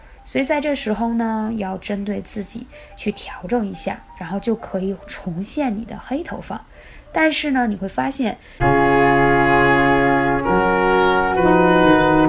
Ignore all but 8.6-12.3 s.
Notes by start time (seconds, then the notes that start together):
8.60 C#3 C#4 F4 G#4
10.44 F#3 F#4 A#4
11.35 F3 D#4 B4
11.84 D#3